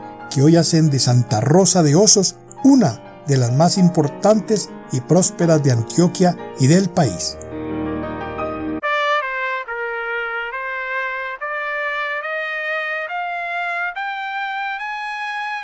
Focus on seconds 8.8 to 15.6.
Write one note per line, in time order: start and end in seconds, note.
8.82 9.21 D5
9.21 9.64 C5
9.67 10.51 A#4
10.51 11.37 C5
11.40 12.22 D5
12.22 13.07 D#5
13.08 13.94 F5
13.95 14.79 G5
14.79 15.63 G#5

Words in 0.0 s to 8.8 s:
que hoy hacen de Santa Rosa de Osos una de las más importantes y prósperas de Antioquia y del país.